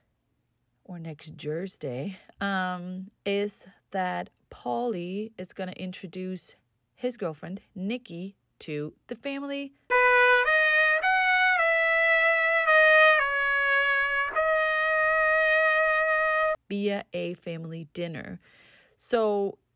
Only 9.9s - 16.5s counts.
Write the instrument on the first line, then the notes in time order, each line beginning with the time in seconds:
trumpet
9.90 B4
10.44 D#5
11.02 F#5
11.58 E5
12.66 D#5
13.19 C#5
14.35 D#5